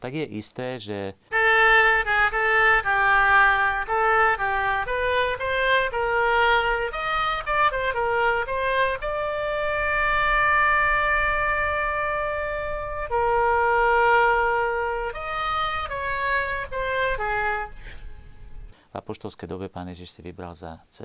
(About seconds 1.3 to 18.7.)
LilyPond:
\new Staff \with { instrumentName = "oboe" } { \time 4/4 \tempo 4 = 117 a'4. gis'8 a'4 g'4~ | g'4 a'4 g'4 b'4 | c''4 ais'2 dis''4 | d''8 c''8 ais'4 c''4 d''4~ |
d''1~ | d''2. ais'4~ | ais'2. dis''4~ | dis''8 cis''4. c''4 gis'4 | }